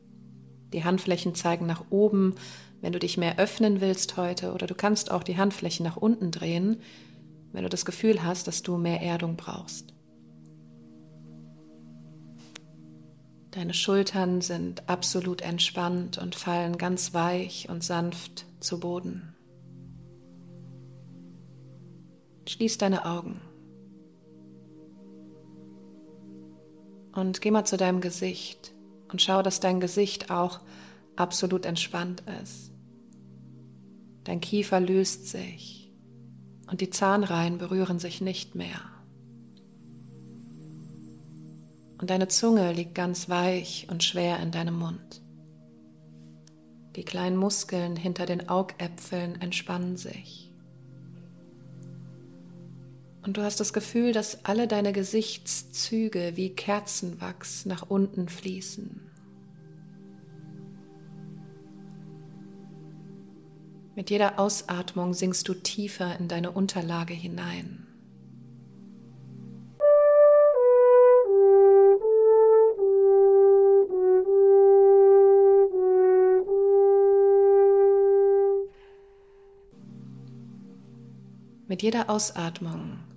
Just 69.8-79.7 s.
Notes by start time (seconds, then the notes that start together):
69.80 D5
70.54 B4
71.24 G4
72.00 A4
72.77 G4
73.88 F#4
74.23 G4
75.70 F#4
76.46 G4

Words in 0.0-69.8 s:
Die Handflächen zeigen nach oben, wenn du dich mehr öffnen willst heute, oder du kannst auch die Handflächen nach unten drehen, wenn du das Gefühl hast, dass du mehr Erdung brauchst. Deine Schultern sind absolut entspannt und fallen ganz weich und sanft zu Boden. Schließ deine Augen. Und geh mal zu deinem Gesicht und schau, dass dein Gesicht auch absolut entspannt ist. Dein Kiefer löst sich und die Zahnreihen berühren sich nicht mehr. Und deine Zunge liegt ganz weich und schwer in deinem Mund. Die kleinen Muskeln hinter den Augäpfeln entspannen sich. Und du hast das Gefühl, dass alle deine Gesichtszüge wie Kerzenwachs nach unten fließen. Mit jeder Ausatmung sinkst du tiefer in deine Unterlage hinein.